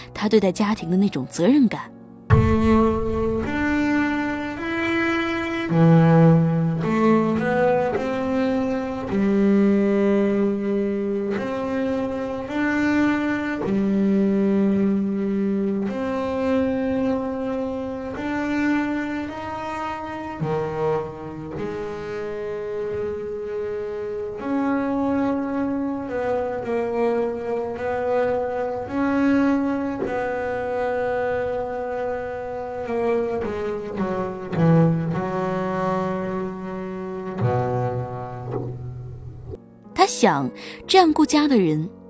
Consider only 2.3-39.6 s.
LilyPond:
\new Staff \with { instrumentName = "double bass" } { \time 4/4 \tempo 4 = 53 a4 d'4 e'4 e4 | a8 b8 c'4 g2 | c'4 d'4 g2 | c'2 d'4 dis'4 |
dis4 gis2~ gis8 cis'8~ | cis'4 b8 ais4 b4 cis'8~ | cis'8 b2~ b8 ais8 gis8 | fis8 e8 fis2 b,4 | }